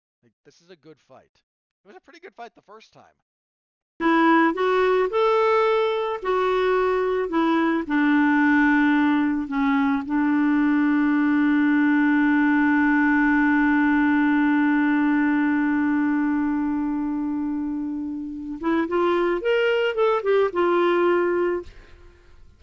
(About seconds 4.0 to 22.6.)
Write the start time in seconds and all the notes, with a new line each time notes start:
4.00 E4
4.54 F#4
5.10 A4
6.22 F#4
7.28 E4
7.87 D4
9.47 C#4
10.05 D4
18.60 E4
18.87 F4
19.41 A#4
19.94 A4
20.22 G4
20.52 F4